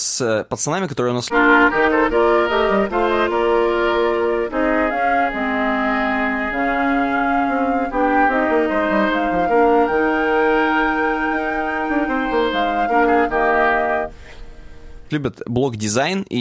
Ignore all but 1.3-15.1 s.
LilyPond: <<
  \new Staff \with { instrumentName = "flute" } { \time 4/4 \tempo 4 = 150 ais'4. c''8 d''4 dis''4 | f''8 dis''8 d''2. | dis''4 f''4 dis''2~ | dis''4 f''2.~ |
f''8 g''4 dis''2 f''8~ | f''4. g''2~ g''8~ | g''1 | f''2 dis''2 | }
  \new Staff \with { instrumentName = "oboe" } { \time 4/4 f'4 g'8 a'8 ais'2 | c''4 ais'2. | gis'1~ | gis'1~ |
gis'8 g'2 c''4.~ | c''8 ais'2.~ ais'8~ | ais'2. c''4~ | c''4 ais'8 gis'8 g'2 | }
  \new Staff \with { instrumentName = "clarinet" } { \time 4/4 d'4 dis'4 f'4 g'4 | f'1 | dis'4 cis'4 c'2~ | c'4 cis'2.~ |
cis'8 d'4 dis'2~ dis'8~ | dis'8 d'4 dis'2~ dis'8~ | dis'1~ | dis'4 d'4 ais2 | }
  \new Staff \with { instrumentName = "bassoon" } { \time 4/4 ais4 dis4 ais4 a8 g8 | a4 ais2. | c'4 cis'4 gis2~ | gis4 cis2~ cis8 c'8~ |
c'8 b4 c'8 ais8 gis8 g8 gis8 | f8 ais4 dis2~ dis8~ | dis4 dis'4. d'8 c'8 ais8 | gis4 ais4 dis2 | }
>>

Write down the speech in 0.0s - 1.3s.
с э, пацанами, которые у нас